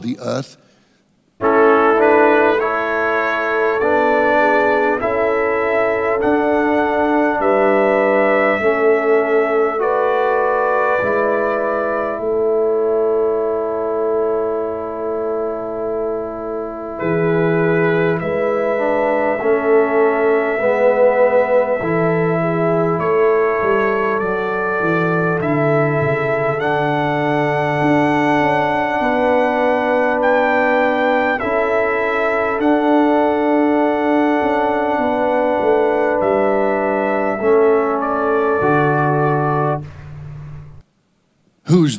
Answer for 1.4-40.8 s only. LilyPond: <<
  \new Staff \with { instrumentName = "trumpet" } { \time 4/4 \tempo 4 = 50 a'8 b'8 cis''4 d''4 e''4 | fis''4 e''2 d''4~ | d''4 cis''2.~ | cis''4 b'4 e''2~ |
e''2 cis''4 d''4 | e''4 fis''2. | g''4 e''4 fis''2~ | fis''4 e''4. d''4. | }
  \new Staff \with { instrumentName = "horn" } { \time 4/4 e'4 a'4. gis'8 a'4~ | a'4 b'4 a'4 b'4~ | b'4 a'2.~ | a'4 gis'4 b'4 a'4 |
b'4 a'8 gis'8 a'2~ | a'2. b'4~ | b'4 a'2. | b'2 a'2 | }
  \new Staff \with { instrumentName = "trombone" } { \time 4/4 cis'8 d'8 e'4 d'4 e'4 | d'2 cis'4 fis'4 | e'1~ | e'2~ e'8 d'8 cis'4 |
b4 e'2 fis'4 | e'4 d'2.~ | d'4 e'4 d'2~ | d'2 cis'4 fis'4 | }
  \new Staff \with { instrumentName = "tuba" } { \time 4/4 a2 b4 cis'4 | d'4 g4 a2 | gis4 a2.~ | a4 e4 gis4 a4 |
gis4 e4 a8 g8 fis8 e8 | d8 cis8 d4 d'8 cis'8 b4~ | b4 cis'4 d'4. cis'8 | b8 a8 g4 a4 d4 | }
>>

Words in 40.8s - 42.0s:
whose